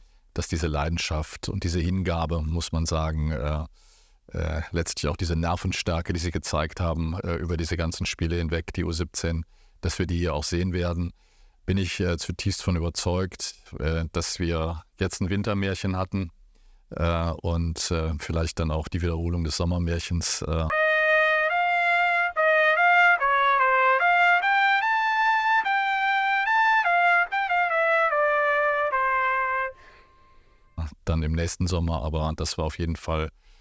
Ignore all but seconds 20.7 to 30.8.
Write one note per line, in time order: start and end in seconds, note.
20.70 21.49 D#5
21.49 22.31 F5
22.36 22.76 D#5
22.76 23.17 F5
23.19 23.59 C#5
23.59 23.99 C5
23.99 24.40 F5
24.42 24.81 G5
24.81 25.63 A5
25.64 26.46 G5
26.46 26.84 A5
26.84 27.25 F5
27.31 27.49 G5
27.49 27.69 F5
27.70 28.10 E5
28.10 28.91 D5
28.91 29.73 C5